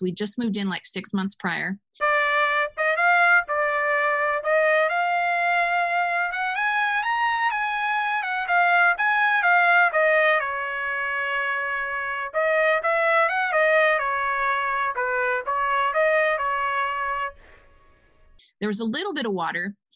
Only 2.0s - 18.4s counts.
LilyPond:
\new Staff \with { instrumentName = "trumpet" } { \time 4/4 \tempo 4 = 125 d''4. dis''8 f''4 d''4~ | d''4 dis''4 f''2~ | f''4 fis''8 gis''4 ais''4 gis''8~ | gis''4 fis''8 f''4 gis''4 f''8~ |
f''8 dis''4 cis''2~ cis''8~ | cis''4. dis''4 e''4 fis''8 | dis''4 cis''2 b'4 | cis''4 dis''4 cis''2 | }